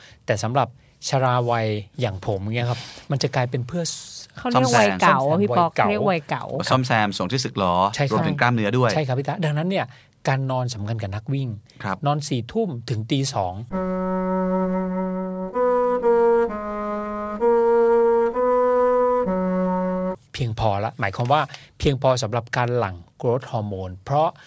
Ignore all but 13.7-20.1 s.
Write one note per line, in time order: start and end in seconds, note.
13.71 15.52 F#3
15.52 15.98 B3
16.01 16.47 A#3
16.47 17.39 G#3
17.39 18.31 A#3
18.32 19.25 B3
19.25 20.15 F#3